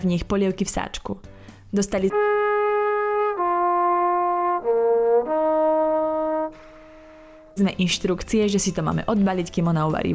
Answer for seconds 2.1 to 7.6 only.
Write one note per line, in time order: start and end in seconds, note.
2.10 3.36 G#4
3.36 4.62 F4
4.62 5.25 A#3
5.25 6.51 D#4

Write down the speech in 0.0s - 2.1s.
v nich polievky v sáčku. Dostali